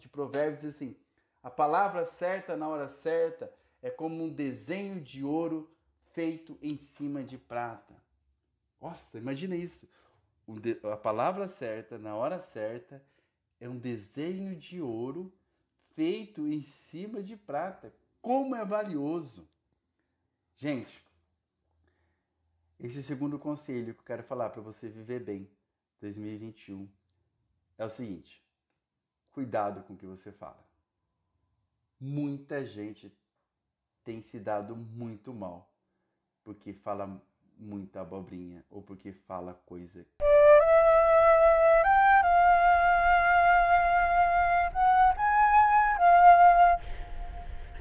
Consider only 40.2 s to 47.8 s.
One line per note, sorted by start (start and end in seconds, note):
40.20 40.59 D5
40.59 41.83 E5
41.83 42.22 G5
42.22 44.70 F5
44.72 45.13 F#5
45.16 45.97 G#5
45.97 46.80 F5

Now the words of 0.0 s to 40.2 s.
de Provérbios, diz assim: A palavra certa na hora certa é como um desenho de ouro feito em cima de prata. Nossa, imagina isso a palavra certa, na hora certa, é um desenho de ouro feito em cima de prata. Como é valioso! Gente, esse segundo conselho que eu quero falar para você viver bem 2021 é o seguinte: cuidado com o que você fala. Muita gente tem se dado muito mal porque fala muita abobrinha ou porque fala coisa